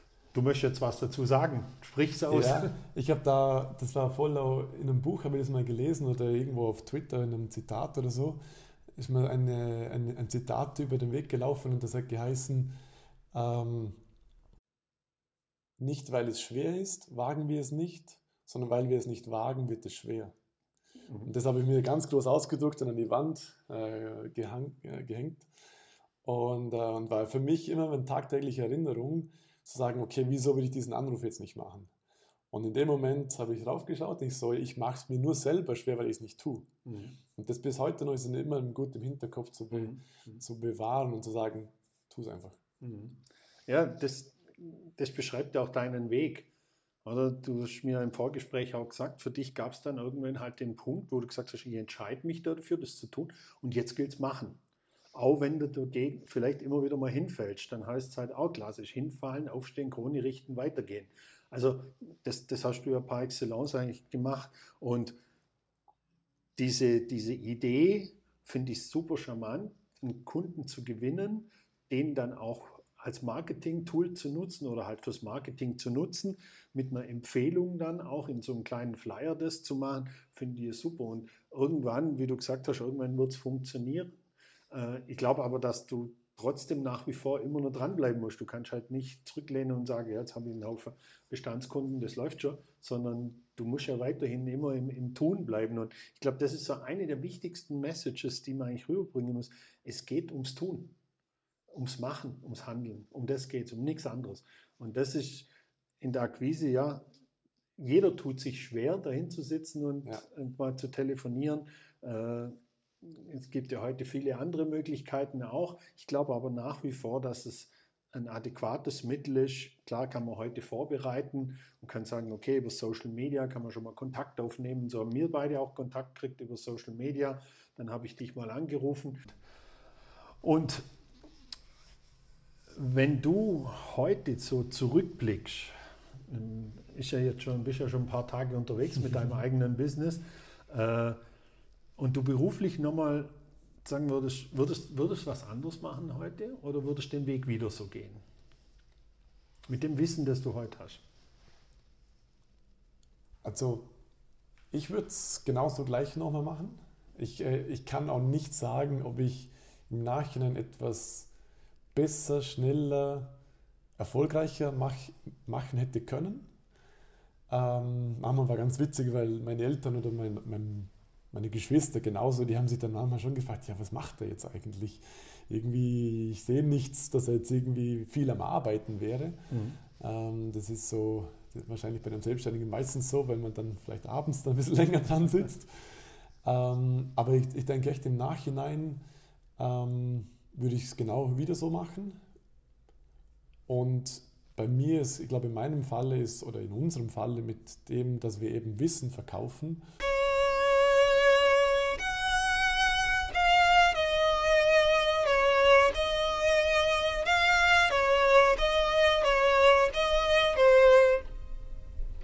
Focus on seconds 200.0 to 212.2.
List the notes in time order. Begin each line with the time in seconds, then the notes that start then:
200.00 C#5
201.99 F#5
203.34 F5
203.94 D#5
205.25 C#5
205.94 D#5
207.25 F5
207.90 C#5
208.58 D#5
209.23 C#5
209.93 D#5
210.56 C5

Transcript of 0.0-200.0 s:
Du möchtest jetzt was dazu sagen. Sprich es aus. Ja, ich habe da, das war voll in einem Buch, habe ich das mal gelesen oder irgendwo auf Twitter in einem Zitat oder so, ist mir eine, eine, ein Zitat über den Weg gelaufen und das hat geheißen, ähm, nicht weil es schwer ist, wagen wir es nicht, sondern weil wir es nicht wagen, wird es schwer. Mhm. Und das habe ich mir ganz groß ausgedruckt und an die Wand äh, gehang, äh, gehängt. Und, äh, und war für mich immer eine tagtägliche Erinnerung, zu sagen, okay, wieso will ich diesen Anruf jetzt nicht machen? Und in dem Moment habe ich raufgeschaut und ich so, ich mache es mir nur selber schwer, weil ich es nicht tue. Mhm. Und das bis heute noch ist immer gut im Hinterkopf zu, be mhm. zu bewahren und zu sagen, tu es einfach. Mhm. Ja, das, das beschreibt auch deinen Weg. Oder du hast mir im Vorgespräch auch gesagt, für dich gab es dann irgendwann halt den Punkt, wo du gesagt hast, ich entscheide mich dafür, das zu tun und jetzt gilt es machen. Auch wenn du dagegen vielleicht immer wieder mal hinfällst, dann heißt es halt auch klassisch, hinfallen, aufstehen, Krone richten, weitergehen. Also das, das hast du ja par excellence eigentlich gemacht und diese, diese Idee finde ich super charmant, einen Kunden zu gewinnen, den dann auch als Marketing-Tool zu nutzen oder halt fürs Marketing zu nutzen, mit einer Empfehlung dann auch in so einem kleinen Flyer das zu machen, finde ich super. Und irgendwann, wie du gesagt hast, irgendwann wird es funktionieren. Äh, ich glaube aber, dass du trotzdem nach wie vor immer nur dranbleiben musst. Du kannst halt nicht zurücklehnen und sagen, ja, jetzt habe ich einen Haufen Bestandskunden, das läuft schon, sondern du musst ja weiterhin immer im, im Tun bleiben. Und ich glaube, das ist so eine der wichtigsten Messages, die man eigentlich rüberbringen muss. Es geht ums Tun ums Machen, ums Handeln. Um das geht es, um nichts anderes. Und das ist in der Akquise, ja, jeder tut sich schwer, dahin zu sitzen und, ja. und mal zu telefonieren. Äh, es gibt ja heute viele andere Möglichkeiten auch. Ich glaube aber nach wie vor, dass es ein adäquates Mittel ist. Klar kann man heute vorbereiten und kann sagen, okay, über Social Media kann man schon mal Kontakt aufnehmen. So haben wir beide auch Kontakt gekriegt über Social Media. Dann habe ich dich mal angerufen. Und wenn du heute so zurückblickst, ähm, ist ja jetzt schon, bist ja schon ein paar Tage unterwegs mit deinem eigenen Business äh, und du beruflich nochmal sagen würdest, würdest, würdest was anderes machen heute oder würdest den Weg wieder so gehen? Mit dem Wissen, das du heute hast. Also, ich würde es genauso gleich nochmal machen. Ich, äh, ich kann auch nicht sagen, ob ich im Nachhinein etwas besser, schneller, erfolgreicher mach, machen hätte können. Ähm, manchmal war ganz witzig, weil meine Eltern oder mein, mein, meine Geschwister genauso, die haben sich dann manchmal schon gefragt, ja, was macht er jetzt eigentlich? Irgendwie, ich sehe nichts, dass er jetzt irgendwie viel am Arbeiten wäre. Mhm. Ähm, das ist so, das ist wahrscheinlich bei einem Selbstständigen meistens so, weil man dann vielleicht abends dann ein bisschen länger dran sitzt. Ähm, aber ich, ich denke echt im Nachhinein, ähm, würde ich es genau wieder so machen. Und bei mir ist, ich glaube, in meinem Falle ist, oder in unserem Falle mit dem, dass wir eben Wissen verkaufen